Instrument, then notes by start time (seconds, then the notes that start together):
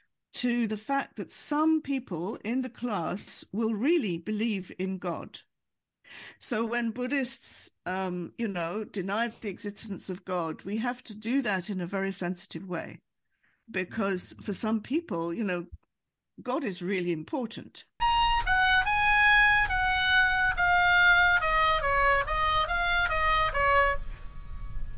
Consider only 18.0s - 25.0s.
oboe
18.00 A#5
18.46 F#5
18.85 G#5
19.69 F#5
20.57 F5
21.41 D#5
21.81 C#5
22.26 D#5
22.67 F5
23.09 D#5
23.53 C#5